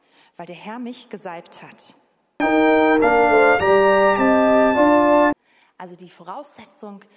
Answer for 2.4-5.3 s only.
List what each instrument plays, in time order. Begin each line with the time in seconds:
2.40 trombone D#4, tuba D#4, horn A#4, trumpet G5
3.00 tuba A#3, trombone D4, trumpet F5
3.29 tuba A3, horn C5
3.59 tuba G3, trombone G4, horn D5, trumpet A#5
4.16 tuba C4, horn D#5, trumpet A5
4.74 tuba D4, trombone F4, horn D5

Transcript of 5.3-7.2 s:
Also die Voraussetzung